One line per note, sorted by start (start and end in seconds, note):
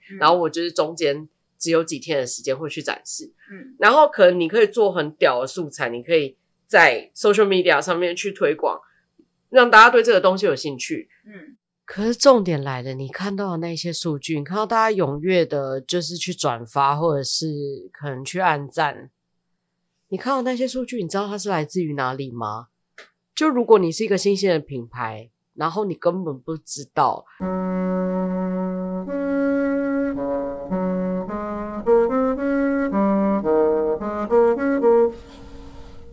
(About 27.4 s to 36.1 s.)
27.40 29.05 F#3
29.05 30.14 C#4
30.14 30.69 C#3
30.69 31.24 F#3
31.27 31.82 G#3
31.85 32.08 A#3
32.08 32.35 C4
32.35 32.90 C#4
32.91 33.42 G3
33.42 33.97 D#3
33.99 34.27 G#3
34.29 34.55 A#3
34.55 34.80 C#4
34.80 35.08 A#3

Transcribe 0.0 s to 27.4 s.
嗯、然后我就是中间只有几天的时间会去展示。嗯，然后可能你可以做很屌的素材，你可以。在 social media 上面去推广，让大家对这个东西有兴趣。嗯，可是重点来了，你看到的那些数据，你看到大家踊跃的，就是去转发，或者是可能去按赞。你看到那些数据，你知道它是来自于哪里吗？就如果你是一个新兴的品牌，然后你根本不知道，